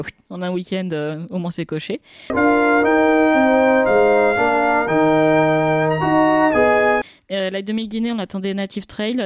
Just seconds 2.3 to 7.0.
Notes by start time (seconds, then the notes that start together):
2.30 D4 F4 A#4 F5
2.82 D#4 G5
3.34 C4 C5
3.85 G#3 F5
4.36 A#3 D4 A#4
4.87 D#3 D#4 G5
5.90 A#5
6.00 D#4 F#4 D#5
6.52 B3 G#4 G#5